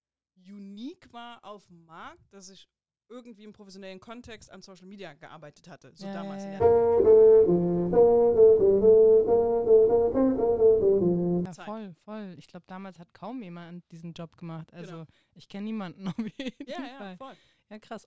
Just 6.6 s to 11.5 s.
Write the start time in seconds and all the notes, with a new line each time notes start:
6.60 A#3
7.03 A3
7.46 F3
7.92 A#3
8.35 A3
8.59 G3
8.81 A3
9.27 A#3
9.65 A3
9.88 A#3
10.14 C4
10.37 A#3
10.57 A3
10.81 G3
11.00 F3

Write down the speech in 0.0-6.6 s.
unique war auf dem Markt, dass ich irgendwie im professionellen Kontext an Social Media gearbeitet hatte, so ja, damals ja, in der